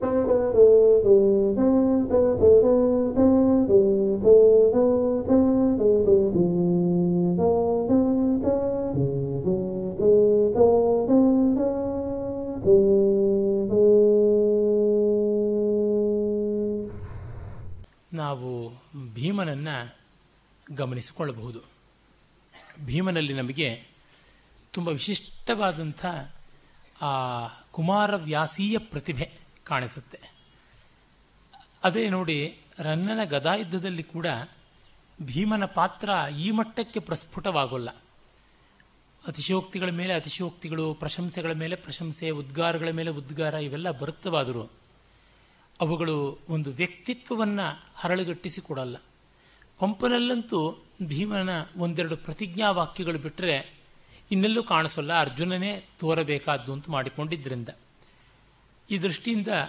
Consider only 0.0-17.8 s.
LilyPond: \new Staff \with { instrumentName = "tuba" } { \time 4/4 \tempo 4 = 114 c'8 b8 a4 g4 c'4 | b8 a8 b4 c'4 g4 | a4 b4 c'4 gis8 g8 | f2 ais4 c'4 |
cis'4 cis4 fis4 gis4 | ais4 c'4 cis'2 | g2 gis2~ | gis1 | }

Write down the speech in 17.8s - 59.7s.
ನಾವು ಭೀಮನನ್ನು ಗಮನಿಸಿಕೊಳ್ಳಬಹುದು. ಭೀಮನಲ್ಲಿ ನಮಗೆ ತುಂಬ ವಿಶಿಷ್ಟವಾದಂಥ, ಆ, ಕುಮಾರವ್ಯಾಸೀಯ ಪ್ರತಿಭೆ ಕಾಣಿಸುತ್ತೆ. ಅದೇ ನೋಡಿ, ರನ್ನನ ಗದಾಯುದ್ಧದಲ್ಲಿ ಕೂಡ ಭೀಮನ ಪಾತ್ರ ಈ ಮಟ್ಟಕ್ಕೆ ಪ್ರಸ್ಫುಟವಾಗೋಲ್ಲ. ಅತಿಶಯೋಕ್ತಿಗಳ ಮೇಲೆ ಅತಿಶಯೋಕ್ತಿಗಳು, ಪ್ರಶಂಸೆಗಳ ಮೇಲೆ ಪ್ರಶಂಸೆ, ಉದ್ಗಾರಗಳ ಮೇಲೆ ಉದ್ಗಾರ ಇವೆಲ್ಲ ಬರುತ್ತವಾದರೂ ಅವುಗಳು ಒಂದು ವ್ಯಕ್ತಿತ್ವವನ್ನು ಹರಳುಗಟ್ಟಿಸಿ ಕೊಡಲ್ಲ. ಪಂಪನಲ್ಲಂತೂ ಭೀಮನ ಒಂದೆರಡು ಪ್ರತಿಜ್ಞಾ ವಾಕ್ಯಗಳು ಬಿಟ್ಟರೆ ಇನ್ನೆಲ್ಲೂ ಕಾಣಿಸೋಲ್ಲ. ಅರ್ಜುನನೇ ತೋರಬೇಕಾದ್ದು ಅಂತ ಮಾಡಿಕೊಂಡಿದ್ದರಿಂದ ಈ ದೃಷ್ಟಿಯಿಂದ